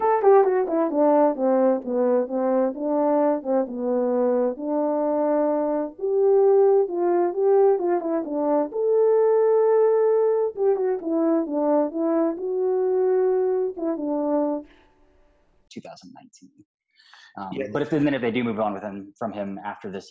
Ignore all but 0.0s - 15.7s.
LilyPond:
\new Staff \with { instrumentName = "horn" } { \time 4/4 \tempo 4 = 131 a'8 g'8 fis'8 e'8 d'4 c'4 | b4 c'4 d'4. c'8 | b2 d'2~ | d'4 g'2 f'4 |
g'4 f'8 e'8 d'4 a'4~ | a'2. g'8 fis'8 | e'4 d'4 e'4 fis'4~ | fis'2 e'8 d'4. | }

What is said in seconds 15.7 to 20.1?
2019. Um, yeah. But if then if they do move on with him from him after this